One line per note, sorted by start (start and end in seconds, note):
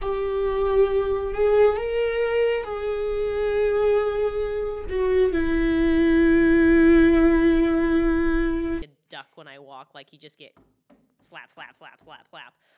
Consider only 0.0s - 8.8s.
0.01 1.34 G4
1.34 1.76 G#4
1.76 2.64 A#4
2.64 4.84 G#4
4.89 5.32 F#4
5.32 8.82 E4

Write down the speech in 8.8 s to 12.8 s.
a duck when I walk. Like you just get slap, slap, slap, slap, slap